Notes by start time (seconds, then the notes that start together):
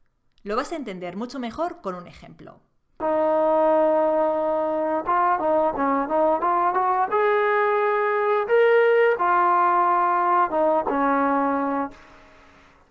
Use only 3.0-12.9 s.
3.00 D#4
5.06 F4
5.39 D#4
5.76 C#4
6.08 D#4
6.41 F4
6.74 F#4
7.11 G#4
8.47 A#4
9.18 F4
10.50 D#4
10.88 C#4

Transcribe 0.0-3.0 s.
Lo vas a entender mucho mejor con un ejemplo.